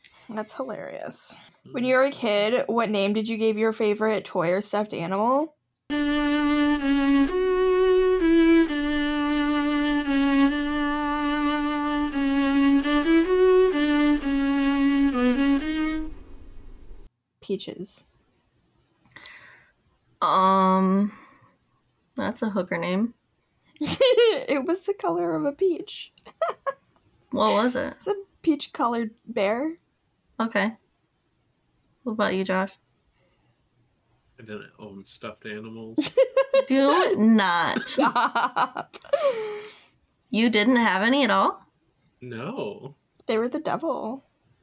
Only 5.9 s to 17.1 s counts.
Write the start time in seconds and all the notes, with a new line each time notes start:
5.90 D4
6.79 C#4
7.28 F#4
8.20 E4
8.68 D4
10.05 C#4
10.49 D4
12.12 C#4
12.83 D4
13.04 E4
13.25 F#4
13.72 D4
14.22 C#4
15.12 B3
15.35 C#4
15.60 D#4